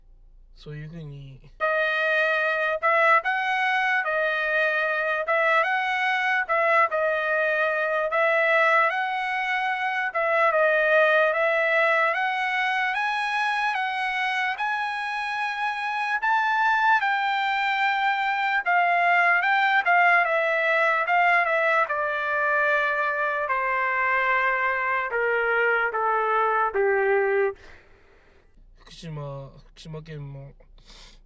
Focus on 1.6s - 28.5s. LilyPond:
\new Staff \with { instrumentName = "trumpet" } { \time 4/4 \tempo 4 = 74 dis''4. e''8 fis''4 dis''4~ | dis''8 e''8 fis''4 e''8 dis''4. | e''4 fis''4. e''8 dis''4 | e''4 fis''4 gis''4 fis''4 |
gis''2 a''4 g''4~ | g''4 f''4 g''8 f''8 e''4 | f''8 e''8 d''2 c''4~ | c''4 ais'4 a'4 g'4 | }